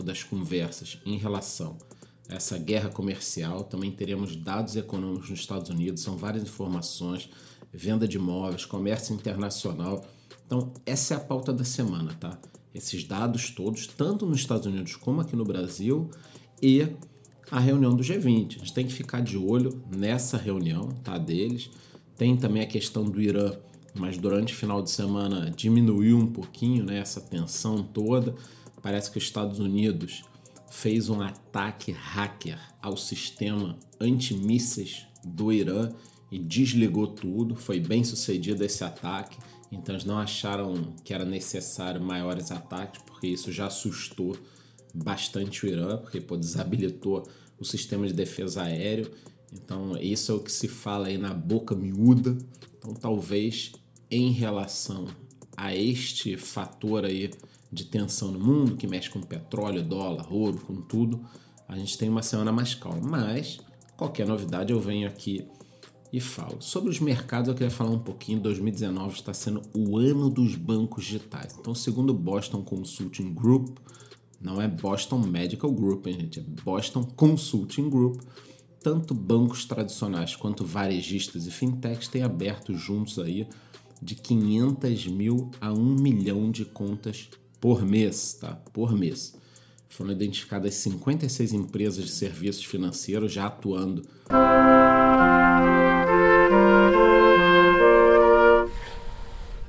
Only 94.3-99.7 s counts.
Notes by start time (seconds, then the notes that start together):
94.30 C3 C4 E4 C5
95.17 F3 F4
95.63 G4
96.06 F4 A4
96.49 G3 A#4
96.91 A3 C5
97.34 F3
97.77 A#3 D5
98.20 A#4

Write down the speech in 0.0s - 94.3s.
das conversas em relação essa guerra comercial. Também teremos dados econômicos nos Estados Unidos, são várias informações venda de imóveis, comércio internacional. Então, essa é a pauta da semana, tá? Esses dados todos, tanto nos Estados Unidos como aqui no Brasil, e a reunião do G20. A gente tem que ficar de olho nessa reunião, tá? Deles. Tem também a questão do Irã, mas durante o final de semana diminuiu um pouquinho, né? Essa tensão toda. Parece que os Estados Unidos fez um ataque hacker ao sistema antimísseis do Irã e desligou tudo. Foi bem sucedido esse ataque, então eles não acharam que era necessário maiores ataques, porque isso já assustou bastante o Irã, porque pô, desabilitou o sistema de defesa aéreo. Então, isso é o que se fala aí na boca miúda. Então, talvez em relação a este fator aí de tensão no mundo, que mexe com petróleo, dólar, ouro, com tudo, a gente tem uma semana mais calma. Mas, qualquer novidade eu venho aqui e falo. Sobre os mercados, eu queria falar um pouquinho. 2019 está sendo o ano dos bancos digitais. Então, segundo Boston Consulting Group, não é Boston Medical Group, hein, gente? É Boston Consulting Group. Tanto bancos tradicionais quanto varejistas e fintechs têm aberto juntos aí de 500 mil a 1 milhão de contas por mês, tá? Por mês. Foram identificadas 56 empresas de serviços financeiros já atuando